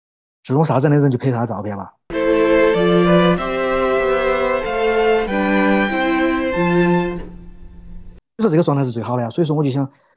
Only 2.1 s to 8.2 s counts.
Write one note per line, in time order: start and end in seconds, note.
2.10 2.73 A3
2.10 2.74 E4
2.10 3.05 A4
2.10 2.73 C5
2.73 3.37 F3
2.73 3.39 F4
2.73 3.36 D5
3.05 3.36 B4
3.37 3.99 C4
3.37 4.61 G4
3.37 5.26 C5
3.37 4.64 E5
3.99 4.62 B3
4.61 5.26 A3
4.61 5.24 A4
4.61 5.26 F5
5.26 5.89 G3
5.26 5.89 D4
5.26 5.89 B4
5.26 6.51 G5
5.89 6.53 C4
5.89 6.52 E4
5.89 7.18 C5
6.51 7.18 F3
6.51 7.18 F4
6.51 7.14 A5